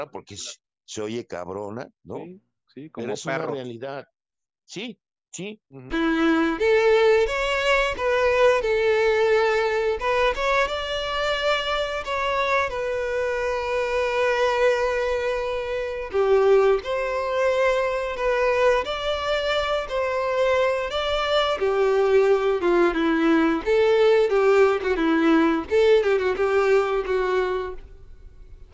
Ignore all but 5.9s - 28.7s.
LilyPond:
\new Staff \with { instrumentName = "violin" } { \time 4/4 \tempo 4 = 88 e'4 a'4 cis''4 b'4 | a'2 b'8 cis''8 d''4~ | d''4 cis''4 b'2~ | b'2. g'4 |
c''2 b'4 d''4~ | d''8 c''4. d''4 g'4~ | g'8 f'8 e'4 a'4 g'8. fis'16 | e'4 a'8 g'16 fis'16 g'4 fis'4 | }